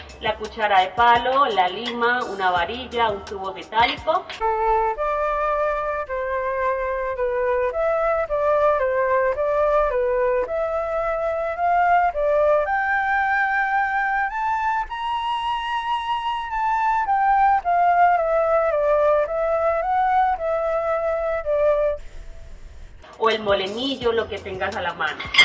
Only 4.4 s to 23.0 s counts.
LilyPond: \new Staff \with { instrumentName = "flute" } { \time 4/4 \tempo 4 = 109 a'4 d''2 c''4~ | c''4 b'4 e''4 d''4 | c''4 d''4 b'4 e''4~ | e''4 f''4 d''4 g''4~ |
g''2 a''4 ais''4~ | ais''2 a''4 g''4 | f''4 e''4 d''4 e''4 | fis''4 e''2 d''4 | }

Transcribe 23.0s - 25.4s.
o el molenillo, lo que tengas a la mano.